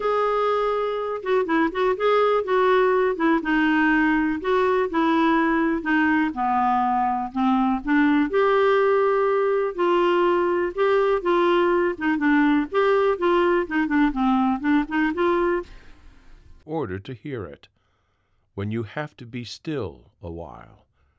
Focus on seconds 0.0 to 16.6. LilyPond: \new Staff \with { instrumentName = "clarinet" } { \time 4/4 \tempo 4 = 123 gis'2~ gis'8 fis'8 e'8 fis'8 | gis'4 fis'4. e'8 dis'4~ | dis'4 fis'4 e'2 | dis'4 b2 c'4 |
d'4 g'2. | f'2 g'4 f'4~ | f'8 dis'8 d'4 g'4 f'4 | dis'8 d'8 c'4 d'8 dis'8 f'4 | }